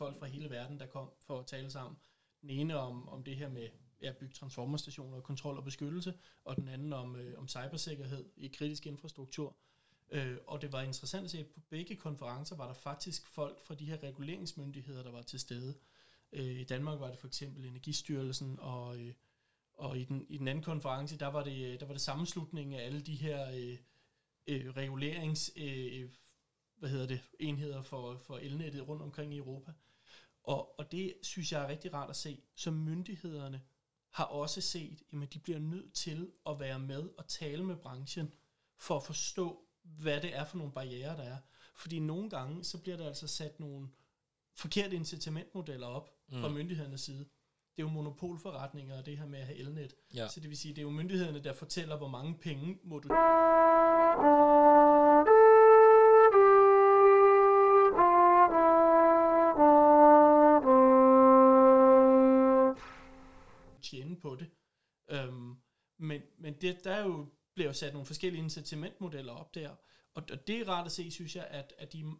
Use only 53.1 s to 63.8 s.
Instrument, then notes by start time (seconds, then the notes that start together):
trombone
53.10 E4
54.21 D4
55.26 A4
56.31 G4
57.96 F4
58.50 E4
59.56 D4
60.61 C4